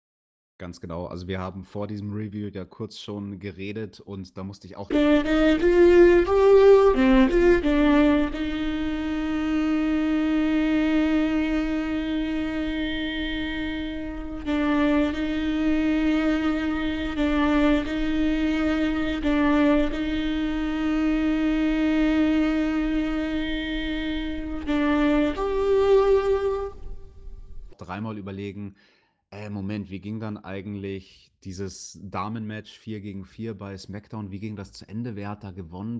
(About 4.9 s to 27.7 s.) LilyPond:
\new Staff \with { instrumentName = "viola" } { \time 4/4 \tempo 4 = 88 d'8 dis'8 f'4 g'4 c'8 f'8 | d'4 dis'2.~ | dis'1~ | dis'2 d'4 dis'4~ |
dis'2 d'4 dis'4~ | dis'4 d'4 dis'2~ | dis'1~ | dis'4 d'4 g'2 | }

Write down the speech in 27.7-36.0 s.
dreimal überlegen, äh, Moment, wie ging dann eigentlich dieses Damenmatch 4 gegen 4 bei SmackDown? Wie ging das zu Ende? Wer hat da gewonnen?